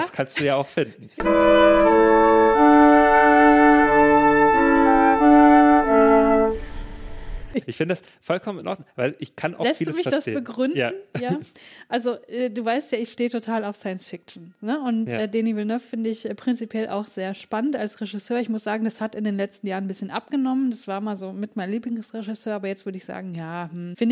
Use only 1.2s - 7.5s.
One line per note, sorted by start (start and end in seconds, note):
1.20 1.88 G#3
1.20 2.52 E4
1.20 1.84 B4
1.20 1.89 D5
1.84 2.54 A3
1.84 6.45 A4
1.84 2.54 C#5
2.53 4.51 D4
2.53 3.84 D4
2.53 3.85 F#5
3.84 4.50 D3
3.84 4.83 A5
4.51 5.18 C#4
4.51 5.17 E4
4.84 5.17 G5
5.17 5.82 D4
5.17 5.84 D4
5.17 5.84 F#5
5.82 6.48 C#4
5.82 6.50 E5
5.88 6.54 A3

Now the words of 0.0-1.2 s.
das kannst du ja auch finden.